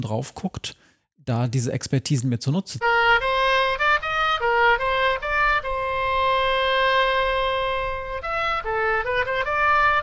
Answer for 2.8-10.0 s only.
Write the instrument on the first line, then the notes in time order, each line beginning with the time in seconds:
oboe
2.81 A#4
3.20 C5
3.78 D5
4.02 D#5
4.40 A#4
4.78 C5
5.21 D5
5.63 C5
8.22 E5
8.64 A4
9.05 B4
9.25 C5
9.44 D5